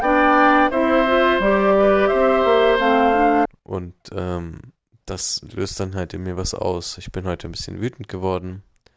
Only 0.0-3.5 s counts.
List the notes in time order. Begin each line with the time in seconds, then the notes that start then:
0.00 B3 D4 D5 G5
0.70 C4 E4 C5 E5
1.07 F4
1.39 G3 G4 D5
1.79 B4
2.07 C4 C5 E5
2.44 A#3
2.78 A3 C4 F5
3.13 D4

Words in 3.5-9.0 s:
Und ähm, das löst dann halt in mir was aus. Ich bin heute ein bisschen wütend geworden.